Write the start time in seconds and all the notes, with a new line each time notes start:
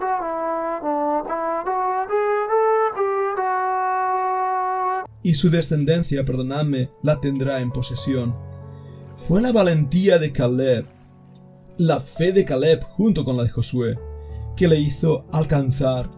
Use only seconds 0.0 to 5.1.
0.00 F#4
0.20 E4
0.81 D4
1.28 E4
1.65 F#4
2.09 G#4
2.49 A4
2.96 G4
3.36 F#4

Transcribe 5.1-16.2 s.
y su descendencia, perdonadme, la tendrá en posesión. Fue la valentía de Caleb, la fe de Caleb junto con la de Josué, que le hizo alcanzar